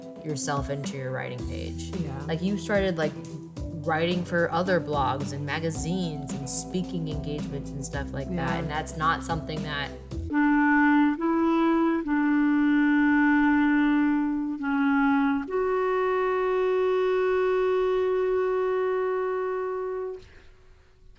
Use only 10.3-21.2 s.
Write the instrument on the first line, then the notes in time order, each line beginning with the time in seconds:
clarinet
10.30 D4
11.17 E4
12.03 D4
14.59 C#4
15.47 F#4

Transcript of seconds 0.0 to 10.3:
yourself into your writing page. Yeah. Like you started like writing for other blogs and magazines and speaking engagements and stuff like Yeah. that. And that's not something that